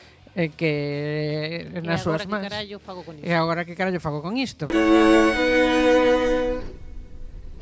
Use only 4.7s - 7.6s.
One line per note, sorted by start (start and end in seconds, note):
4.70 5.34 A3
4.70 5.32 E4
4.70 5.35 C#5
4.70 6.60 F#5
5.32 6.60 B3
5.32 6.58 D#4
5.32 6.61 B4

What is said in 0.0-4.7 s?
eh, que e nas súas mans. E agora que carallo fago con isto?